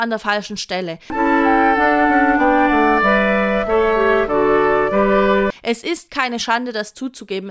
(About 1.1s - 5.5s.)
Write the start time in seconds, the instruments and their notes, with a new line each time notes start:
1.10 bassoon C#4, clarinet E4, oboe A4, flute A5
1.44 flute G5
1.75 clarinet D4, bassoon D4, flute F#5
2.08 bassoon C#4
2.37 bassoon B3, oboe D5, flute G5
2.67 bassoon A3, flute F#5
3.01 bassoon G3, clarinet B4, flute E5
3.65 bassoon A3, clarinet A4, oboe C#5
3.95 clarinet G4
4.26 bassoon D3, clarinet F#4, oboe A4, flute D5
4.90 bassoon G3, clarinet G4, oboe B4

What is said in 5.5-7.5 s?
Es ist keine Schande, das zuzugeben.